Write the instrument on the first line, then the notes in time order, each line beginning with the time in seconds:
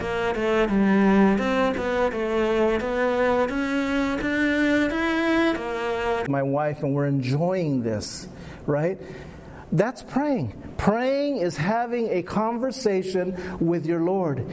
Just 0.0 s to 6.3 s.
cello
0.00 A#3
0.35 A3
0.68 G3
1.38 C4
1.77 B3
2.12 A3
2.80 B3
3.49 C#4
4.21 D4
4.90 E4
5.55 A#3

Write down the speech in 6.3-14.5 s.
my wife, and we're enjoying this, right? That's praying. Praying is having a conversation with your Lord.